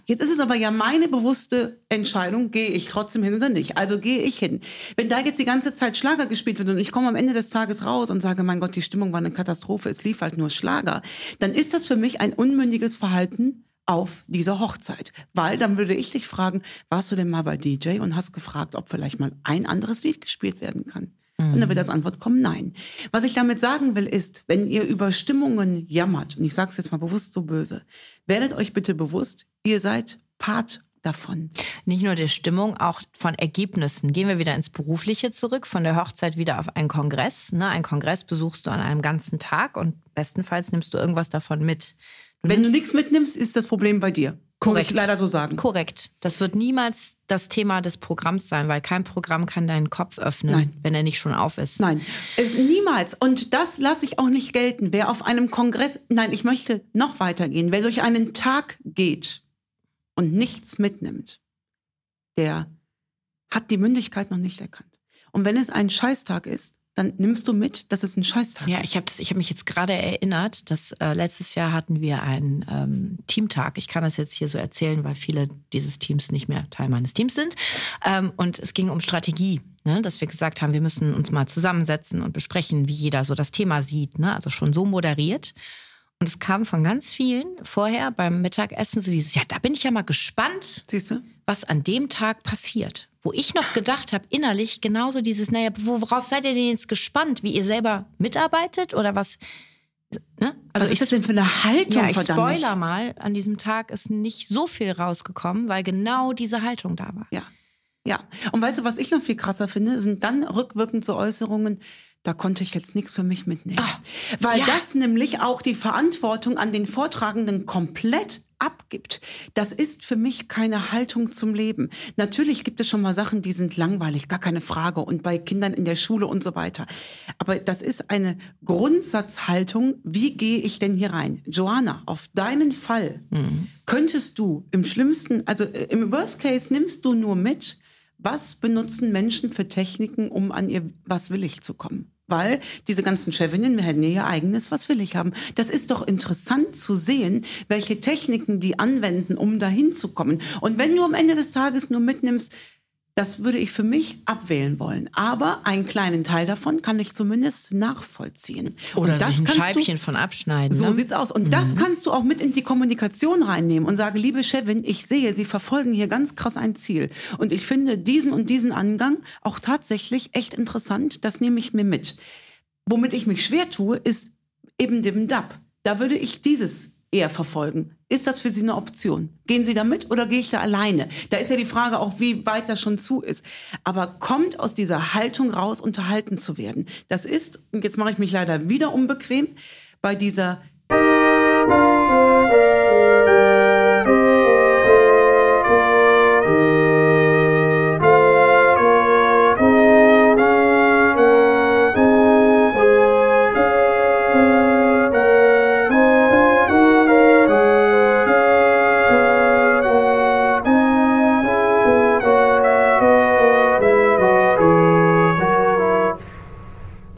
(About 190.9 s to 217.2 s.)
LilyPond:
<<
  \new Staff \with { instrumentName = "trumpet" } { \time 4/4 \tempo 4 = 76 dis''4 f''2 g''4 | dis''2 d''4 dis''4~ | dis''4 f''4 cis''4 dis''4 | f''4 fis''4 gis''2 |
f''2 fis''4 gis''4 | fis''8 f''8 fis''4 f''2 | fis''4 gis''2 fis''8 e''8 | dis''4 e''8 dis''8 cis''2 | }
  \new Staff \with { instrumentName = "horn" } { \time 4/4 ais'4. c''8 d''2 | c''2 ais'2~ | ais'4 c''4 ais'4 gis'4~ | gis'4 ais'4 gis'4 c''4 |
cis''2. c''4 | ais'8 cis''4 c''8 cis''2~ | cis''4 dis''4 gis'4 cis''4 | b'2. ais'4 | }
  \new Staff \with { instrumentName = "trombone" } { \time 4/4 g'4 f'4 ais'2 | g'4 f'2 g'4~ | g'4 f'2 dis'4 | cis'2 dis'4 gis'4~ |
gis'2 ais'4 dis'8 f'8 | fis'8 ais'8 gis'2. | fis'4 dis'4 e'4 fis'4~ | fis'4 e'8 fis'8 gis'4 fis'8 e'8 | }
  \new Staff \with { instrumentName = "tuba" } { \time 4/4 dis'4 d'8 c'8 ais8 gis8 g4 | c'8 ais8 a4 ais4 dis4~ | dis4 a4 ais4 c'4 | cis'4 ais4 c'4 gis4 |
cis'4 c'4 ais4 c'8 d'16 cis'16 | dis'4 gis4 cis'4 b4 | ais4 c'4 cis'8 b8 ais4 | b8 ais8 gis8 fis8 e4 fis4 | }
>>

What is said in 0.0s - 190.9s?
Jetzt ist es aber ja meine bewusste Entscheidung, gehe ich trotzdem hin oder nicht. Also gehe ich hin. Wenn da jetzt die ganze Zeit Schlager gespielt wird und ich komme am Ende des Tages raus und sage, mein Gott, die Stimmung war eine Katastrophe, es lief halt nur Schlager, dann ist das für mich ein unmündiges Verhalten auf dieser Hochzeit. Weil dann würde ich dich fragen, warst du denn mal bei DJ und hast gefragt, ob vielleicht mal ein anderes Lied gespielt werden kann? Und dann wird als Antwort kommen, nein. Was ich damit sagen will, ist, wenn ihr über Stimmungen jammert, und ich sage es jetzt mal bewusst so böse, werdet euch bitte bewusst, ihr seid Part davon. Nicht nur der Stimmung, auch von Ergebnissen. Gehen wir wieder ins Berufliche zurück, von der Hochzeit wieder auf einen Kongress. Ne? Einen Kongress besuchst du an einem ganzen Tag und bestenfalls nimmst du irgendwas davon mit. Du Wenn du nichts mitnimmst, ist das Problem bei dir. Muss Korrekt. ich leider so sagen. Korrekt. Das wird niemals das Thema des Programms sein, weil kein Programm kann deinen Kopf öffnen, Nein. wenn er nicht schon auf ist. Nein, es niemals. Und das lasse ich auch nicht gelten. Wer auf einem Kongress, nein, ich möchte noch weitergehen. Wer durch einen Tag geht und nichts mitnimmt, der hat die Mündigkeit noch nicht erkannt. Und wenn es ein Scheißtag ist, dann nimmst du mit, dass es ein Scheißtag Ja, ist. ich habe hab mich jetzt gerade erinnert, dass äh, letztes Jahr hatten wir einen ähm, Teamtag. Ich kann das jetzt hier so erzählen, weil viele dieses Teams nicht mehr Teil meines Teams sind. Ähm, und es ging um Strategie, ne? dass wir gesagt haben, wir müssen uns mal zusammensetzen und besprechen, wie jeder so das Thema sieht. Ne? Also schon so moderiert. Und es kam von ganz vielen vorher beim Mittagessen so dieses, ja, da bin ich ja mal gespannt, Siehst du? was an dem Tag passiert. Wo ich noch gedacht habe, innerlich genauso dieses, naja, worauf seid ihr denn jetzt gespannt? Wie ihr selber mitarbeitet oder was? Ne? Was ist das denn für eine Haltung, ja, ich verdammt? spoiler mal, an diesem Tag ist nicht so viel rausgekommen, weil genau diese Haltung da war. Ja. Ja. Und weißt du, was ich noch viel krasser finde, sind dann rückwirkend so Äußerungen, da konnte ich jetzt nichts für mich mitnehmen. Ah, Weil ja. das nämlich auch die Verantwortung an den Vortragenden komplett abgibt. Das ist für mich keine Haltung zum Leben. Natürlich gibt es schon mal Sachen, die sind langweilig, gar keine Frage. Und bei Kindern in der Schule und so weiter. Aber das ist eine Grundsatzhaltung. Wie gehe ich denn hier rein? Joanna, auf deinen Fall könntest du im schlimmsten, also äh, im Worst Case nimmst du nur mit, was benutzen Menschen für Techniken, um an ihr Was will ich zu kommen? Weil diese ganzen Chefinnen, wir hätten ja ihr eigenes Was will ich haben. Das ist doch interessant zu sehen, welche Techniken die anwenden, um dahin zu kommen. Und wenn du am Ende des Tages nur mitnimmst, Das würde ich für mich abwählen wollen. Aber einen kleinen Teil davon kann ich zumindest nachvollziehen. Oder und das sich ein Scheibchen du, von abschneiden. So ne? sieht's aus. Und das kannst du auch mit in die Kommunikation reinnehmen und sagen, liebe Chefin, ich sehe, Sie verfolgen hier ganz krass ein Ziel. Und ich finde diesen und diesen Angang auch tatsächlich echt interessant. Das nehme ich mir mit. Womit ich mich schwer tue, ist eben dem DAP. Da würde ich dieses eher verfolgen. Ist das für Sie eine Option? Gehen Sie da mit oder gehe ich da alleine? Da ist ja die Frage auch, wie weit das schon zu ist. Aber kommt aus dieser Haltung raus, unterhalten zu werden. Das ist, und jetzt mache ich mich leider wieder unbequem, bei dieser